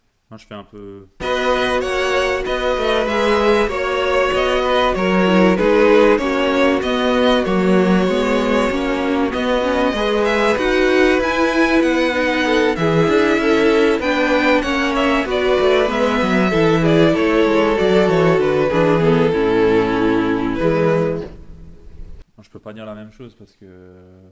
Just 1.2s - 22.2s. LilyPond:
<<
  \new Staff \with { instrumentName = "violin" } { \time 4/4 \tempo 4 = 96 dis''4 fis''4 dis''4 e''4 | cis''4 dis''4 cis''4 b'4 | cis''4 dis''4 cis''2~ | cis''4 dis''4. e''8 fis''4 |
gis''4 fis''4. e''4.~ | e''8 g''4 fis''8 e''8 d''4 e''8~ | e''4 d''8 cis''4 d''8 cis''8 b'8~ | b'8 a'2~ a'8 b'4 | }
  \new Staff \with { instrumentName = "violin" } { \time 4/4 b'4 cis''4 b'2 | cis''4. b'8 ais'4 gis'4 | fis'1~ | fis'2 b'2~ |
b'2 a'8 gis'4 a'8~ | a'8 b'4 cis''4 b'4.~ | b'8 a'8 gis'8 a'2~ a'8 | gis'4 e'2. | }
  \new Staff \with { instrumentName = "viola" } { \time 4/4 fis'2. gis'4 | fis'2~ fis'8 e'8 dis'4 | cis'4 b4 ais4 b4 | cis'4 b8 cis'8 gis'4 fis'4 |
e'4. dis'4 e'4.~ | e'8 d'4 cis'4 fis'4 b8~ | b8 e'2 fis'4. | d'8 b8 cis'2 gis4 | }
  \new Staff \with { instrumentName = "cello" } { \time 4/4 b4 ais4 b8 a8 gis4 | ais4 b4 fis4 gis4 | ais4 b4 fis4 gis4 | ais4 b4 gis4 dis'4 |
e'4 b4. e8 d'8 cis'8~ | cis'8 b4 ais4 b8 a8 gis8 | fis8 e4 a8 gis8 fis8 e8 d8 | e4 a,2 e4 | }
>>